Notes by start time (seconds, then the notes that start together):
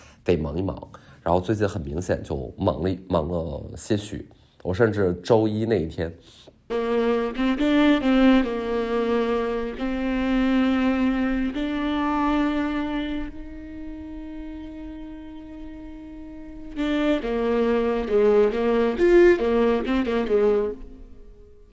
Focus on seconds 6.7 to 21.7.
6.70 A#3
7.35 C4
7.58 D4
8.01 C4
8.44 A#3
9.78 C4
11.54 D4
13.29 D#4
16.77 D4
17.22 A#3
18.08 G#3
18.52 A#3
18.98 F4
19.39 A#3
19.86 C4
20.06 A#3
20.27 G#3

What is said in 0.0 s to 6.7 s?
得忙一忙。然后最近很明显就忙了忙了些许，我甚至周一那一天